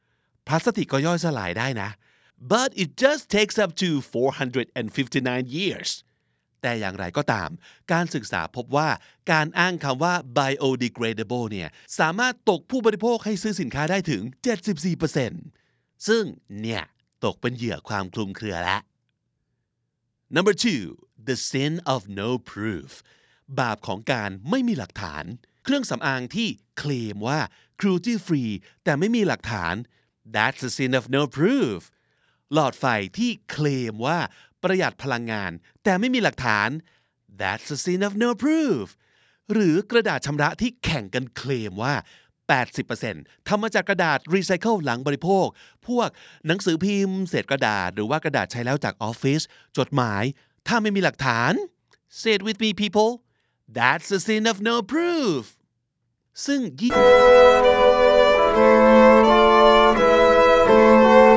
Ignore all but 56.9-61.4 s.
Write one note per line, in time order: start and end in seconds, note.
56.90 58.51 G#3
56.90 58.33 B3
56.90 58.52 B4
56.90 57.61 E5
57.63 58.52 D5
58.37 59.26 E4
58.51 59.94 A3
58.51 59.96 A4
58.51 59.23 C5
59.23 59.94 F4
59.23 59.95 D5
59.94 60.67 G#3
59.94 61.02 E4
59.94 60.66 B4
59.94 60.67 E5
60.66 61.37 A3
60.66 61.37 A4
60.66 61.37 C5
61.03 61.37 F#4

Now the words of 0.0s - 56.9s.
พลาสติกก็ย่อยสลายได้นะ but it just takes up to 459 years แต่อย่างไรก็ตามการศึกษาพบว่า การอ้างคำว่า biodegradable เนี่ยสามารถตกผู้บริโภคให้ซื้อสินค้าได้ถึง 74%ซึ่ง เนี่ยตกเป็นเหยื่อความคลุมเครือแล้ว number two the sin of no proof บาปของการไม่มีหลักฐานเครื่องสำอางที่เคลมว่า cruelty free แต่ไม่มีหลักฐาน that's the sin of no proof หลอดไฟที่เคลมว่าประหยัดพลังงานแต่ไม่มีหลักฐาน that's the sin of no proof หรือกระดาษชำระที่แข่งกันเคลมว่า 80%ทำมาจากกระดาษรีไซเคิลหลังบริโภค พวกหนังสือพิมพ์ เศษกระดาษ หรือว่ากระดาษใช้แล้วจากออฟฟิศจดหมายถ้าไม่มีหลักฐาน say it with me people that's the sin of no proof ซึ่ง